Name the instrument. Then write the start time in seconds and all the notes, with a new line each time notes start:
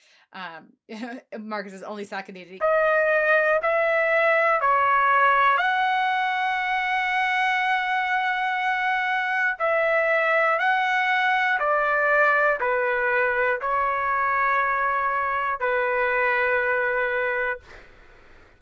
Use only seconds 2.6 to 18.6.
trumpet
2.60 D#5
3.62 E5
4.60 C#5
5.57 F#5
9.59 E5
10.59 F#5
11.60 D5
12.60 B4
13.61 C#5
15.60 B4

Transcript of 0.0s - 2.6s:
um, Marcus is only needed.